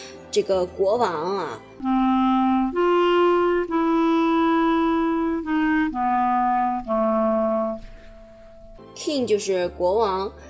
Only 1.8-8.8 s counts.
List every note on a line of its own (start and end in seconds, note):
1.80 2.72 C4
2.72 3.66 F4
3.67 5.43 E4
5.43 5.90 D#4
5.90 6.84 B3
6.84 7.78 A3